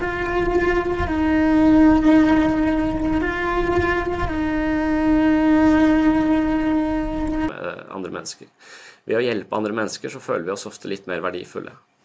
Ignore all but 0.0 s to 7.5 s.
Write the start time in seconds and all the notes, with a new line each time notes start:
0.00 F4
1.07 D#4
3.20 F4
4.27 D#4